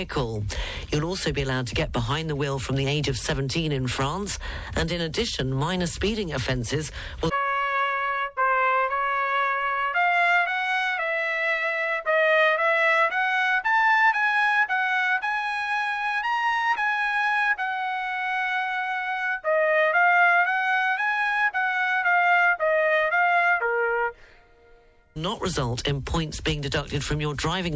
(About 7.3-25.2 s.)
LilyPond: \new Staff \with { instrumentName = "trumpet" } { \time 4/4 \tempo 4 = 114 cis''2 c''4 cis''4~ | cis''4 f''4 fis''4 e''4~ | e''4 dis''4 e''4 fis''4 | a''4 gis''4 fis''4 gis''4~ |
gis''4 ais''4 gis''4. fis''8~ | fis''2. dis''4 | f''4 fis''4 gis''4 fis''4 | f''4 dis''4 f''4 ais'4 | }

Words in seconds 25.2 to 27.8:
not result in points being deducted from your driving